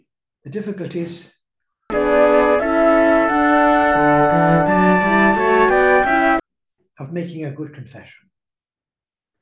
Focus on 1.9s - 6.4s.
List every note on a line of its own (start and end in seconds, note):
1.90 2.59 B3
1.90 2.59 D4
1.90 2.61 G#4
1.90 2.59 D5
2.59 3.28 C#4
2.59 3.29 E4
2.59 4.68 A4
2.59 3.28 E5
3.28 5.01 D4
3.28 3.95 D4
3.28 4.66 F#5
3.95 4.29 D3
4.31 4.66 E3
4.66 5.01 F#3
4.66 5.37 D5
4.66 5.69 A5
5.02 5.34 G3
5.02 5.35 E4
5.34 5.68 A3
5.34 6.04 F#4
5.34 5.70 C#5
5.68 6.03 B3
5.68 6.05 D5
5.68 6.38 G5
6.04 6.38 C#4
6.04 6.40 E4
6.04 6.40 E5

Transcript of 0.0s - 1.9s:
the difficulties